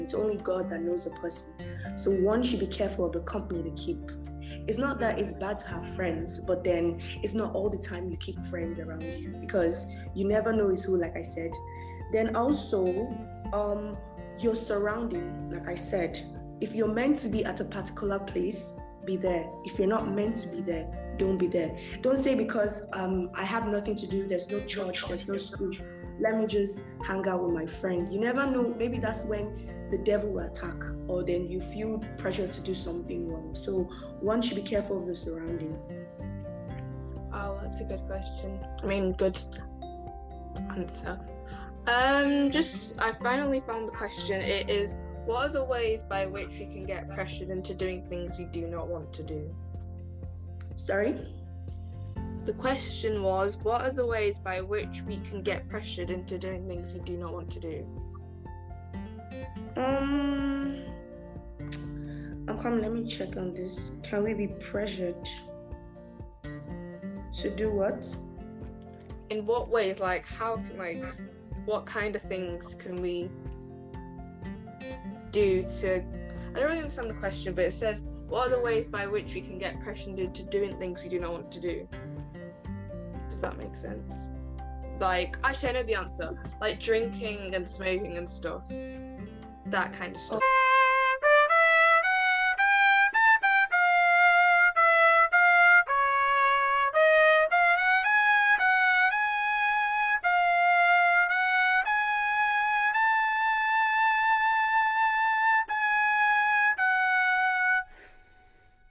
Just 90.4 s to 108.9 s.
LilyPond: \new Staff \with { instrumentName = "trumpet" } { \time 4/4 \tempo 4 = 110 c''4. d''8 e''4 fis''4 | g''4 a''8 g''8 f''2 | e''4 f''4 cis''2 | dis''4 f''8 fis''8 gis''4 fis''4 |
gis''2 f''2 | fis''4 gis''2 a''4~ | a''1 | gis''2 fis''2 | }